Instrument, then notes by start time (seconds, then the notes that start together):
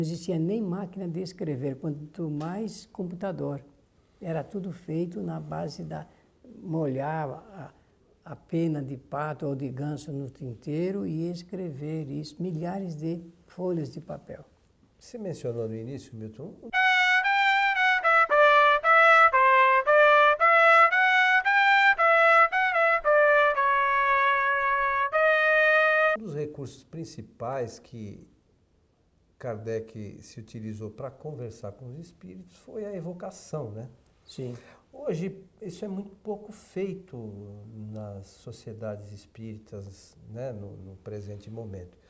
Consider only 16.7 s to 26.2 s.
trumpet
16.72 F#5
17.23 G5
17.75 F#5
18.03 E5
18.30 D5
18.83 E5
19.32 C5
19.86 D5
20.39 E5
20.91 F#5
21.44 G5
21.97 E5
22.51 F#5
22.73 E5
23.04 D5
23.55 C#5
25.12 D#5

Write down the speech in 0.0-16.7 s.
existia nem máquina de escrever, quanto mais computador. Era tudo feito na base da, molhar a, a pena de pato ou de ganso no tinteiro e escrever isso, milhares de folhas de papel. Você mencionou no início, Milton, um